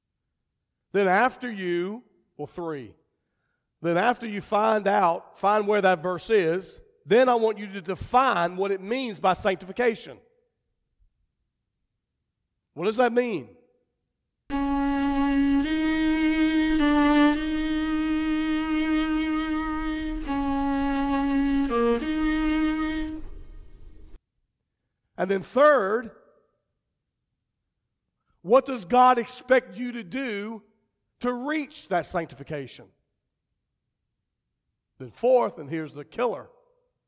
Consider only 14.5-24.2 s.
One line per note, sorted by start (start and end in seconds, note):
14.50 15.64 C#4
15.64 16.79 D#4
16.79 17.35 D4
17.35 20.24 D#4
20.26 21.69 C#4
21.69 21.98 A#3
22.01 23.16 D#4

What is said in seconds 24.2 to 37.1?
And then, third, what does God expect you to do to reach that sanctification? Then, fourth, and here's the killer